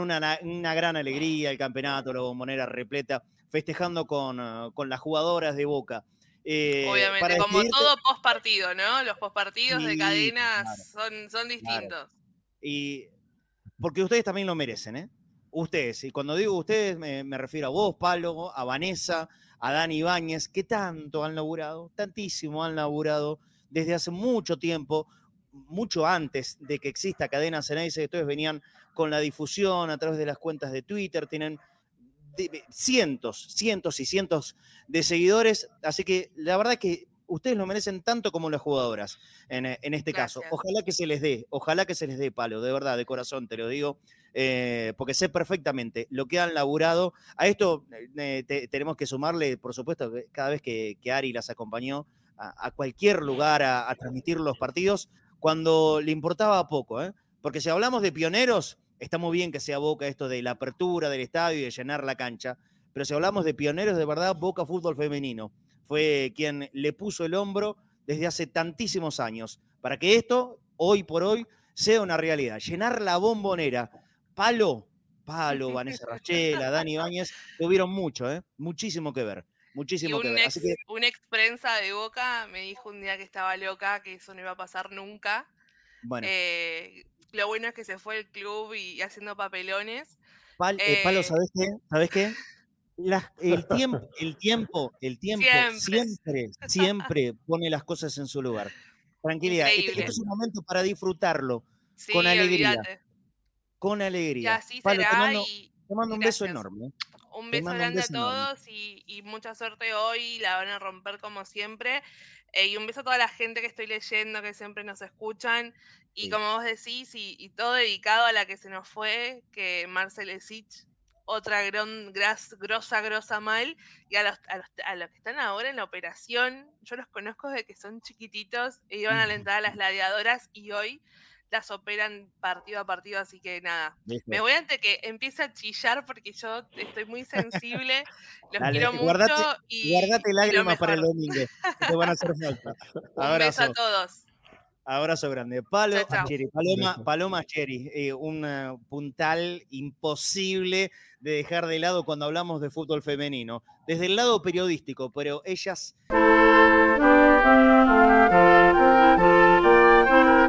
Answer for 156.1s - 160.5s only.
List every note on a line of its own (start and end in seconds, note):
156.10 156.99 A3
156.10 156.95 E4
156.10 157.00 A4
156.10 156.97 C5
156.95 157.43 B3
156.95 157.39 D4
156.95 157.85 G4
156.95 157.41 D5
157.42 157.87 C4
157.42 158.29 C4
157.42 157.86 E5
157.85 158.29 A3
157.85 158.07 F4
157.85 158.73 F5
158.07 158.29 G4
158.29 158.73 F3
158.29 158.95 F4
158.29 158.74 A4
158.73 159.16 C4
158.73 159.17 A#4
158.73 159.17 G5
158.97 159.19 E4
159.16 159.60 F3
159.16 160.07 F4
159.16 159.61 A4
159.16 159.60 A5
159.62 160.07 A#3
159.62 160.05 D5
159.62 160.49 G5
160.05 160.49 C4
160.05 160.49 E4
160.05 160.26 C5
160.26 160.47 A#4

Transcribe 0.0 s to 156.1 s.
una, gran alegría, el campeonato, la bombonera repleta, festejando con, las jugadoras de Boca. Eh, Obviamente, como todo post partido, ¿no? Los post partidos de cadenas son, son distintos. Y porque ustedes también lo merecen, ¿eh? Ustedes, y cuando digo ustedes me, refiero a vos, Palo, a Vanessa, a Dani Ibáñez, que tanto han laburado, tantísimo han laburado desde hace mucho tiempo, mucho antes de que exista Cadena Ceneice, ustedes venían con la difusión a través de las cuentas de Twitter, tienen cientos, cientos y cientos de seguidores, así que la verdad que ustedes lo merecen tanto como las jugadoras en, eh, este caso. Ojalá que se les dé, ojalá que se les dé palo, de verdad, de corazón te lo digo, eh, porque sé perfectamente lo que han laburado. A esto eh, tenemos que sumarle, por supuesto, cada vez que, Ari las acompañó a, cualquier lugar a, transmitir los partidos, cuando le importaba poco, porque si hablamos de pioneros, está muy bien que sea Boca esto de la apertura del estadio y de llenar la cancha, pero si hablamos de pioneros de verdad, Boca Fútbol Femenino fue quien le puso el hombro desde hace tantísimos años para que esto, hoy por hoy, sea una realidad. Llenar la bombonera, palo, palo, Vanessa Rachela, Dani Ibáñez, tuvieron mucho, ¿eh? muchísimo que ver. Muchísimo que ver. Una ex prensa de Boca me dijo un día que estaba loca, que eso no iba a pasar nunca. Bueno. Eh, lo bueno es que se fue el club y, haciendo papelones. Eh, palo, ¿sabes qué? ¿Sabes qué? el tiempo, el tiempo, el tiempo siempre. siempre, pone las cosas en su lugar. Tranquilidad. Este, este, es un momento para disfrutarlo con alegría. Con alegría. Y así será. te mando, un beso enorme. ¿eh? Un beso grande a todos y, mucha suerte hoy. La van a romper como siempre. Eh, y un beso a toda la gente que estoy leyendo, que siempre nos escuchan. Y como vos decís, y, todo dedicado a la que se nos fue, que Marcel Sich otra gran, gras, grosa, grosa mal, y a los, a, los, que están ahora en la operación, yo los conozco de que son chiquititos e iban a alentar a las gladiadoras y hoy las operan partido a partido, así que nada. Me voy antes que empiece a chillar porque yo estoy muy sensible, los quiero mucho y. Guardate lágrimas para el domingo, te van a hacer falta. Un beso a todos. Abrazo grande. Palo, Paloma, Paloma Cherry, eh, un eh, puntal imposible de dejar de lado cuando hablamos de fútbol femenino. Desde el lado periodístico, pero ellas